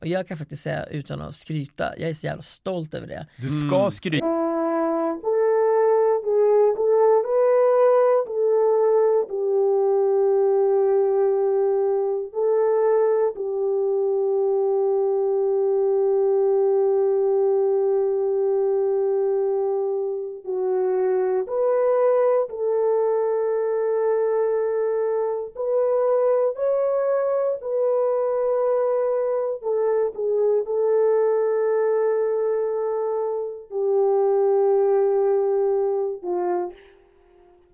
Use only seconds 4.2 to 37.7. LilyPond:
\new Staff \with { instrumentName = "horn" } { \time 4/4 \tempo 4 = 59 e'4 a'4 gis'8 a'8 b'4 | a'4 g'2. | a'4 g'2.~ | g'1 |
fis'4 b'4 a'2~ | a'4 b'4 cis''4 b'4~ | b'4 a'8 gis'8 a'2~ | a'4 g'2~ g'8 f'8 | }